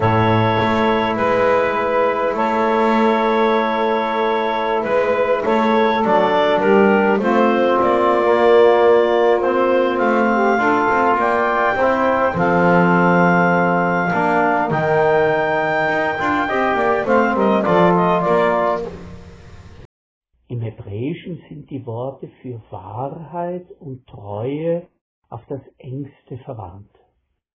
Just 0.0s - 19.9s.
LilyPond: <<
  \new Staff \with { instrumentName = "clarinet" } { \time 4/4 \tempo 4 = 102 cis''2 b'2 | cis''1~ | cis''16 b'4 cis''4 d''4 ais'8.~ | ais'16 c''4 d''2~ d''8. |
c''4 f''2 g''4~ | g''4 f''2.~ | f''4 g''2.~ | g''4 f''8 dis''8 d''8 dis''8 d''4 | }
  \new Staff \with { instrumentName = "saxophone" } { \time 4/4 a'2 b'2 | a'1~ | a'16 b'4 a'2 g'8.~ | g'16 f'2.~ f'8.~ |
f'4. g'8 a'4 d''4 | c''4 a'2. | ais'1 | dis''8 d''8 c''8 ais'8 a'4 ais'4 | }
  \new Staff \with { instrumentName = "trombone" } { \time 4/4 e'1~ | e'1~ | e'2~ e'16 d'4.~ d'16~ | d'16 c'4.~ c'16 ais2 |
c'2 f'2 | e'4 c'2. | d'4 dis'2~ dis'8 f'8 | g'4 c'4 f'2 | }
  \new Staff \with { instrumentName = "double bass" } { \time 4/4 a,4 a4 gis2 | a1~ | a16 gis4 a4 fis4 g8.~ | g16 a4 ais2~ ais8.~ |
ais4 a4 d'8 c'8 ais4 | c'4 f2. | ais4 dis2 dis'8 d'8 | c'8 ais8 a8 g8 f4 ais4 | }
>>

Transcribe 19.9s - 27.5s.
Im Hebräischen sind die Worte für Wahrheit und Treue auf das engste verwandt.